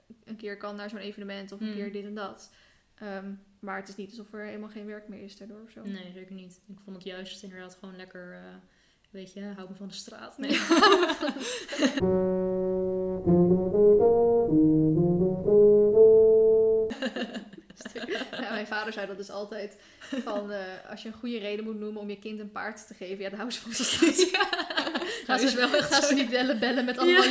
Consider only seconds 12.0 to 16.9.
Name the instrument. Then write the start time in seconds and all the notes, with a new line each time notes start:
tuba
12.00 F#3
13.26 F3
13.48 F#3
13.72 G#3
13.99 A#3
14.48 D#3
14.95 F3
15.19 F#3
15.46 G#3
15.92 A3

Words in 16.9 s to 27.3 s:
Ja, mijn vader zei dat dus altijd. Van, eh, als je een goede reden moet noemen om je kind een paard te geven, ja, dan hou ze van de straat. Ga Dat is ze, wel ga ze niet bellen, bellen met allemaal Ja.